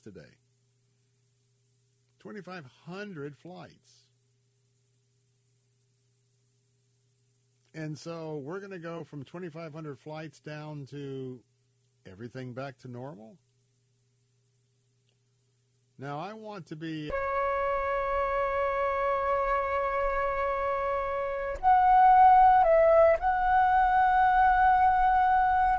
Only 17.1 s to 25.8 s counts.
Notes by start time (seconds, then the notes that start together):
17.10 C#5
21.60 F#5
22.64 E5
23.19 F#5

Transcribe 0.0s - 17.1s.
today. 2,500 flights. And so we're going to go from 2,500 flights down to everything back to normal. Now, I want to be